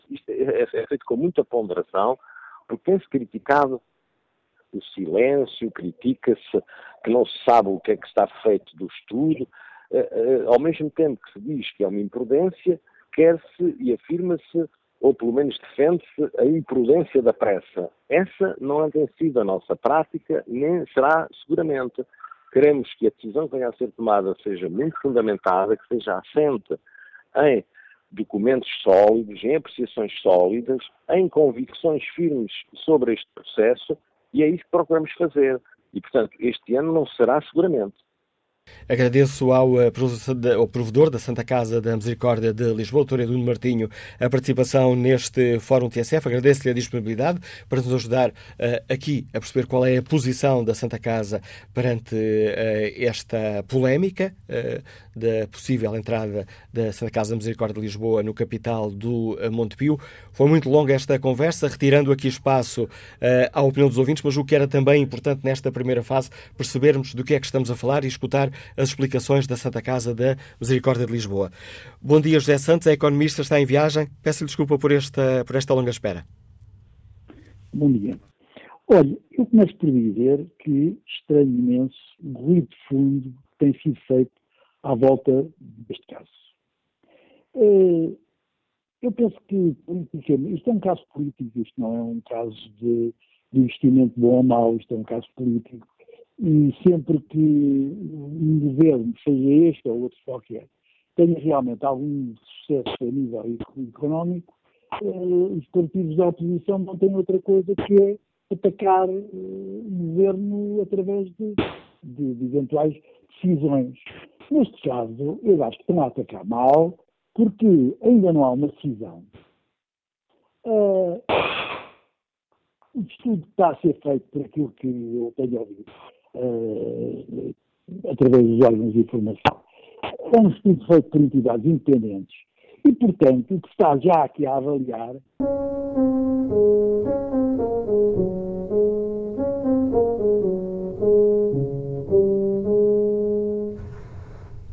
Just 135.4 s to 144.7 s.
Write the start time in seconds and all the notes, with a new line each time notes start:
135.40 C#4
135.94 C4
136.49 G#3
137.05 C#4
137.31 C4
137.58 A#3
137.86 G#3
138.15 F#3
138.69 G#3
139.37 C#4
139.63 C4
139.92 A#3
140.18 G#3
140.41 F#3
141.00 G#3
141.52 C#3
142.09 G3
142.63 G#3